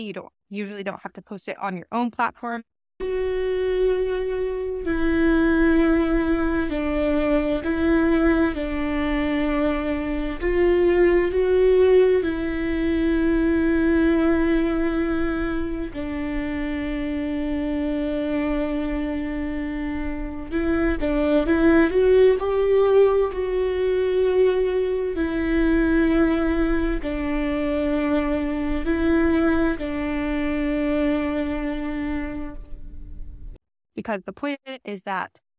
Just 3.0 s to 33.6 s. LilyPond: \new Staff \with { instrumentName = "viola" } { \time 4/4 \tempo 4 = 65 fis'2 e'2 | d'4 e'4 d'2 | f'4 fis'4 e'2~ | e'2 d'2~ |
d'2. e'8 d'8 | e'8 fis'8 g'4 fis'2 | e'2 d'2 | e'4 d'2. | }